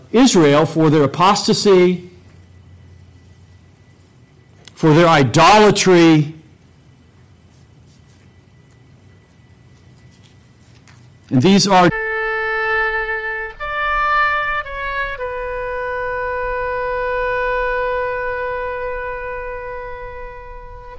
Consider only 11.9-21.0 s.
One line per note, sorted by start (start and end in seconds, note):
11.90 13.53 A4
13.59 14.64 D5
14.64 15.18 C#5
15.18 20.96 B4